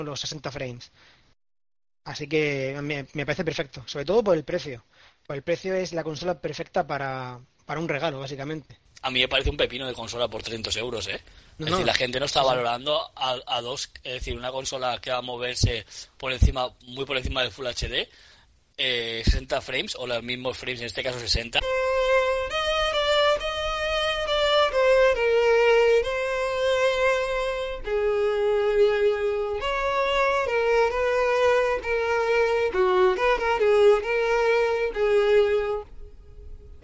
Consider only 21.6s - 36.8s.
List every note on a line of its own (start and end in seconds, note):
21.61 22.50 C5
22.50 22.93 D#5
22.93 23.37 D5
23.40 24.26 D#5
24.26 24.71 D5
24.71 25.15 C5
25.15 26.02 A#4
26.02 27.80 C5
27.84 29.60 G#4
29.60 30.46 C#5
30.46 30.90 A#4
30.90 31.79 B4
31.82 32.71 A#4
32.73 33.16 F#4
33.16 33.38 B4
33.38 33.59 A#4
33.59 34.02 G#4
34.02 34.91 A#4
34.94 35.82 G#4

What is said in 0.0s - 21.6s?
los 60 frames. Así que me, me, parece perfecto, sobre todo por el precio. Por el precio es la consola perfecta para, para un regalo, básicamente. A mí me parece un pepino de consola por 300 euros, ¿eh? es decir, la gente no está valorando a, dos, es decir, una consola que va a moverse por encima, muy por encima del Full HD, 60 eh, frames o los mismos frames, en este caso 60.